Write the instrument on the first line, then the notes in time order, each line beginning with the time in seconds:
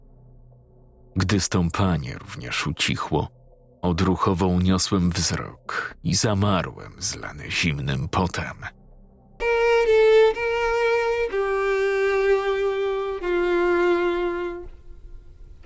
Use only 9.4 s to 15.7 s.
violin
9.40 A#4
9.86 A4
10.34 A#4
11.31 G4
13.21 F4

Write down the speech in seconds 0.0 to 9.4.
Gdy stąpanie również ucichło, odruchowo uniosłem wzrok i zamarłem zlany zimnym potem.